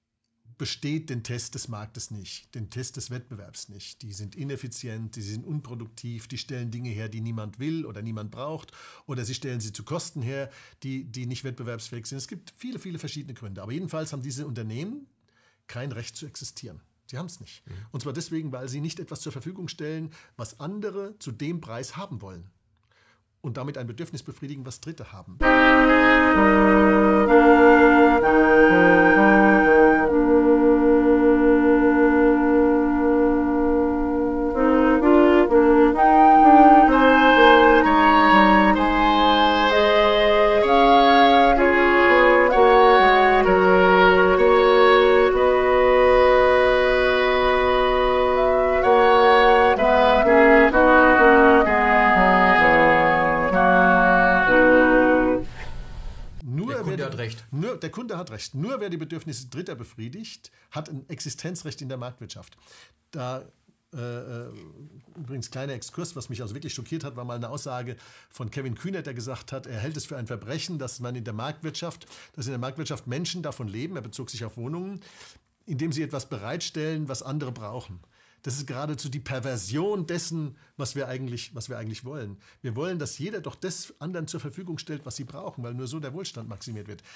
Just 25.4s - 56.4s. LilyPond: <<
  \new Staff \with { instrumentName = "flute" } { \time 4/4 \tempo 4 = 64 dis''2 f''4 g''4~ | g''4 f''2.~ | f''2.~ f''16 g''8.~ | g''16 gis''4 ais''4 gis''4 dis''8.~ |
dis''16 f''4 cis''4 fis''4 cis''8.~ | cis''4~ cis''16 dis''2~ dis''8.~ | dis''8 e''8 fis''4 e''4 dis''4~ | dis''4 cis''2 b'4 | }
  \new Staff \with { instrumentName = "oboe" } { \time 4/4 g'8 gis'8 ais'2.~ | ais'1~ | ais'1~ | ais'16 c''4 cis''4 c''4.~ c''16~ |
c''16 cis''4 gis'4 cis''4 ais'8.~ | ais'16 cis''4 b'2~ b'8.~ | b'4 cis''4 b'8 gis'8 fis'4 | gis'2 fis'2 | }
  \new Staff \with { instrumentName = "clarinet" } { \time 4/4 dis'2 d'4 dis'4~ | dis'4 d'2.~ | d'4.~ d'16 dis'8 f'8 d'8 dis'8.~ | dis'2.~ dis'16 gis'8.~ |
gis'4~ gis'16 f'4 fis'4.~ fis'16~ | fis'1~ | fis'2 b8 cis'8 dis'8 cis'8 | b2 ais4 dis'4 | }
  \new Staff \with { instrumentName = "bassoon" } { \time 4/4 c'4 g4 ais4 dis8 f8 | g8 dis8 ais2.~ | ais4.~ ais16 c'8 d'8 ais8 dis'8 d'16~ | d'16 c'8 ais8 gis8 g8 gis4.~ gis16~ |
gis16 cis'4. b8 ais8 gis8 fis8.~ | fis16 ais4 b2~ b8.~ | b4 ais4 gis8 ais8 b8 ais8 | gis8 fis8 e4 fis4 b,4 | }
>>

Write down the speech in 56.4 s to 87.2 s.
Nur der Kunde die, hat recht. Nur, der Kunde hat recht. Nur wer die Bedürfnisse Dritter befriedigt, hat ein Existenzrecht in der Marktwirtschaft. Da äh, äh, übrigens kleiner Exkurs, was mich also wirklich schockiert hat, war mal eine Aussage von Kevin Kühner, der gesagt hat, er hält es für ein Verbrechen, dass man in der Marktwirtschaft, dass in der Marktwirtschaft Menschen davon leben, er bezog sich auf Wohnungen, indem sie etwas bereitstellen, was andere brauchen. Das ist geradezu die Perversion dessen, was wir eigentlich, was wir eigentlich wollen. Wir wollen, dass jeder doch das anderen zur Verfügung stellt, was sie brauchen, weil nur so der Wohlstand maximiert wird.